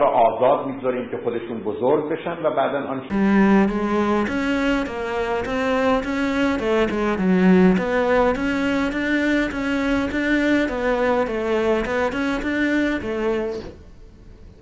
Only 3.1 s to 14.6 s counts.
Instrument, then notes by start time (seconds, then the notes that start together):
cello
3.10 G3
3.68 G#3
4.28 C#4
4.86 A#3
5.45 C4
6.03 C#4
6.59 A3
6.90 G#3
7.18 F#3
7.77 B3
8.35 C#4
8.92 D4
9.51 C#4
10.11 D4
10.68 B3
11.26 A3
11.85 B3
12.12 C#4
12.42 D4
13.01 A3